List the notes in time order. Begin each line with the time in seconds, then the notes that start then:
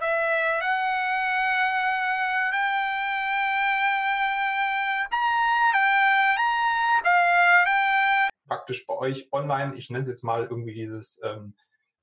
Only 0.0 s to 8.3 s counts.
0.00 E5
0.61 F#5
2.52 G5
5.11 A#5
5.73 G5
6.37 A#5
7.04 F5
7.66 G5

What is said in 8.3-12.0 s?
praktisch bei euch online, ich nenne es jetzt mal irgendwie dieses ähm, äh,